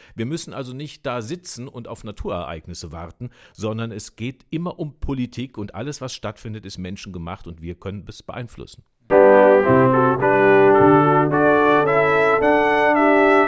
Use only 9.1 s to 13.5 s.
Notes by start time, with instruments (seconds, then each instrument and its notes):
9.10 tuba G3, trombone B3, horn D4, trumpet G4
9.63 tuba C3, trombone C4, horn E4
9.92 horn F#4, trumpet A4
10.20 tuba G3, trombone D4, horn G4, trumpet B4
10.73 trumpet A4
10.80 tuba D3
11.04 horn F#4
11.29 tuba D4, trombone F#4, horn A4, trumpet D5
11.82 tuba C#4, trombone E4, trumpet E5
12.40 tuba D4, trombone D4, trumpet F#5
12.94 horn G4, trumpet E5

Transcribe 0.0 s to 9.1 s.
Wir müssen also nicht da sitzen und auf Naturereignisse warten, sondern es geht immer um Politik und alles, was stattfindet, ist menschengemacht und wir können es beeinflussen beeinflussen.